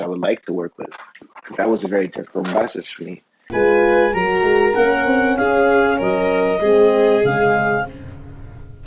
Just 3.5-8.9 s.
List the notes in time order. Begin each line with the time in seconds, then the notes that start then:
3.50 G#3 F4 B4 G#5
4.13 F#3 F#4 A#4 A#5
4.42 G#3
4.74 A#3 C#4 F#5
5.06 C4
5.36 C#4 G#4 F5
5.98 F#3 A#4 D#5
6.60 G#3 C4 G#4
7.23 C#3 G#3 F5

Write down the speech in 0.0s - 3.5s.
I would like to work with. Because that was a very difficult process for me.